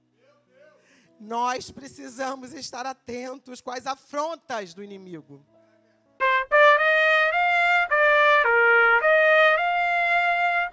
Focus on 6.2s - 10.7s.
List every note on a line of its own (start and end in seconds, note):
6.20 6.47 C5
6.51 6.78 D5
6.78 7.32 D#5
7.32 7.88 F5
7.89 8.44 D5
8.44 9.00 A#4
9.01 9.57 D#5
9.57 10.69 F5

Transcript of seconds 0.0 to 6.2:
Nós precisamos estar atentos com as afrontas do inimigo.